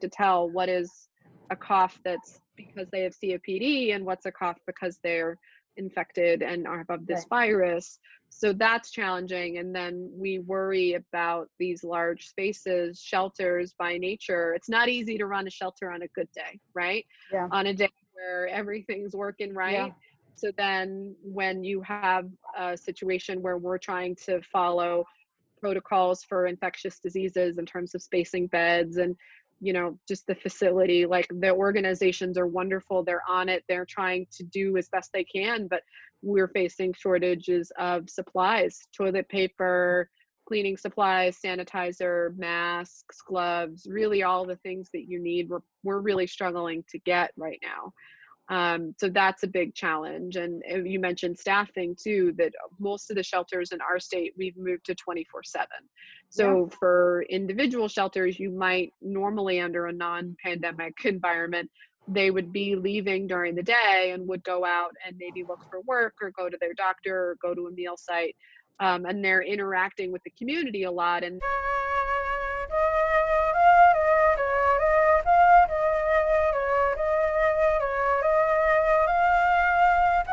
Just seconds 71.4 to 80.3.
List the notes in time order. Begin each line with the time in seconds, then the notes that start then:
71.41 C#5
72.69 D#5
73.53 F5
73.93 D#5
74.37 C#5
74.78 D#5
75.25 F5
75.68 D#5
76.52 C#5
76.95 D#5
77.79 C#5
78.22 D#5
79.06 F5
80.26 F#5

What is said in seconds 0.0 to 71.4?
to tell what is a cough that's because they have COPD and what's a cough because they're infected and are of this right. virus. So that's challenging. And then we worry about these large spaces, shelters by nature. It's not easy to run a shelter on a good day, right? Yeah. On a day where everything's working right. Yeah. So then when you have a situation where we're trying to follow protocols for infectious diseases in terms of spacing beds and you know just the facility like the organizations are wonderful they're on it they're trying to do as best they can but we're facing shortages of supplies toilet paper cleaning supplies sanitizer masks gloves really all the things that you need we're, we're really struggling to get right now um, so that's a big challenge. And you mentioned staffing too, that most of the shelters in our state, we've moved to 24 7. So yeah. for individual shelters, you might normally under a non pandemic environment, they would be leaving during the day and would go out and maybe look for work or go to their doctor or go to a meal site. Um, and they're interacting with the community a lot, and